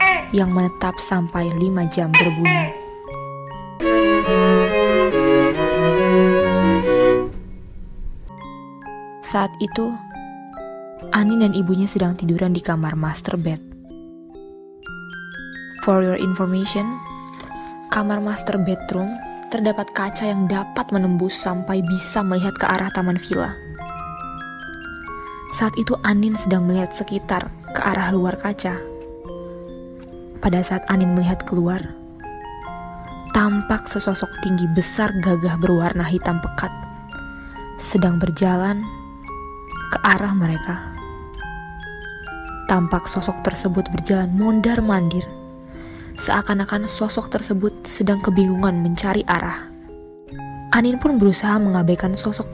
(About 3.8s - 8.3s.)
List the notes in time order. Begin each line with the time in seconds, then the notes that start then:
3.80 A3 E4 C#5
4.02 G#3
4.24 F#3 A4 D#5
4.67 G#3 G#4 C5
4.89 F#4
5.11 C#3 E4 G#4 C#5
5.52 D#3 F#4 B4 D#5
5.75 E3
5.96 F#3 C#5
6.40 F#2 A#4
6.61 E4
6.81 B2 D#4 F#4 B4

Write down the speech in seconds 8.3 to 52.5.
Saat itu, Anin dan ibunya sedang tiduran di kamar master bed. For your information, kamar master bedroom terdapat kaca yang dapat menembus sampai bisa melihat ke arah taman villa. Saat itu Anin sedang melihat sekitar ke arah luar kaca. Pada saat Anin melihat keluar, tampak sesosok tinggi besar gagah berwarna hitam pekat sedang berjalan ke arah mereka. Tampak sosok tersebut berjalan mondar-mandir, seakan-akan sosok tersebut sedang kebingungan mencari arah. Anin pun berusaha mengabaikan sosok